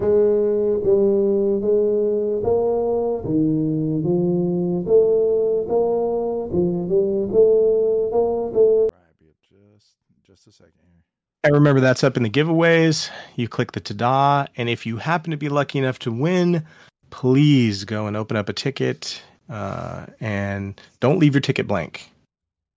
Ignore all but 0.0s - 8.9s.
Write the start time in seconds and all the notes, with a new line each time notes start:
0.00 G#3
0.83 G3
1.61 G#3
2.43 A#3
3.24 D#3
4.03 F3
4.86 A3
5.68 A#3
6.52 F3
6.88 G3
7.32 A3
8.11 A#3
8.54 A3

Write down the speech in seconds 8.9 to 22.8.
right, be just just a second here. And remember, that's up in the giveaways. You click the ta-da, and if you happen to be lucky enough to win, please go and open up a ticket, uh, and don't leave your ticket blank.